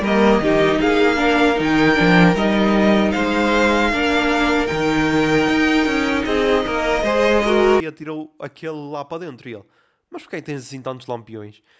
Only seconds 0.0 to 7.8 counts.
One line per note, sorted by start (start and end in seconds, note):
0.00 0.39 G3
0.00 0.43 A#3
0.00 0.41 A#4
0.00 0.80 D#5
0.39 0.78 D#3
0.39 1.15 D#4
0.39 0.80 G4
0.80 1.59 A#3
0.80 1.17 G#4
0.80 1.58 F5
1.15 1.54 D4
1.15 3.12 A#4
1.55 1.98 D#3
1.55 1.94 D#4
1.62 2.36 G5
1.94 2.34 F3
1.94 2.33 D4
2.34 3.12 G3
2.34 3.93 D#4
2.34 3.11 D#5
3.11 3.92 G#3
3.11 3.90 C5
3.11 4.66 F5
3.92 4.70 A#3
3.92 4.67 D4
3.92 6.26 A#4
4.66 5.48 D#3
4.66 7.00 D#4
4.66 6.22 G5
5.48 5.86 D#4
5.86 6.25 C#4
6.25 6.65 C4
6.25 6.65 G#4
6.25 7.80 D#5
6.66 7.02 A#3
6.66 7.03 A#4
7.02 7.80 G#3
7.02 7.44 G#4
7.02 7.42 C5
7.44 7.80 F#4
7.44 7.80 A#4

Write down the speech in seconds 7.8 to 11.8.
e atirou aquele lá para dentro. E ele, mas porquê é tens assim tantos lampiões?